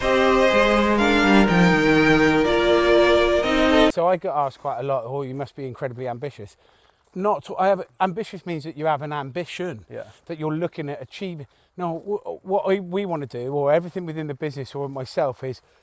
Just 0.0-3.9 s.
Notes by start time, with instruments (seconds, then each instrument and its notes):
0.00 cello C4, viola G4, violin C5 D#5
0.48 cello G#3, viola G#4
0.97 viola D4, violin A#4 F5
1.23 cello G3
1.47 cello F3, viola D#4, violin G5
1.72 cello D#3
2.44 cello A#3, viola F4, violin D5
3.42 cello C4, viola D#4, violin D#5
3.70 violin A4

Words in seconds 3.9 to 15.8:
So I get asked quite a lot. Oh, you must be incredibly ambitious. Not to, I have ambitious means that you have an ambition Yeah. that you're looking at achieving. No, wh- what I, we want to do, or everything within the business or myself, is